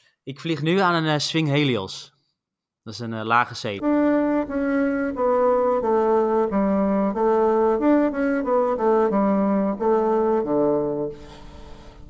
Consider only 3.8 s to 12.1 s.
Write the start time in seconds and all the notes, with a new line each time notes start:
3.80 D4
4.47 C#4
5.15 B3
5.81 A3
6.50 G3
7.14 A3
7.79 D4
8.11 C#4
8.43 B3
8.77 A3
9.09 G3
9.79 A3
10.43 D3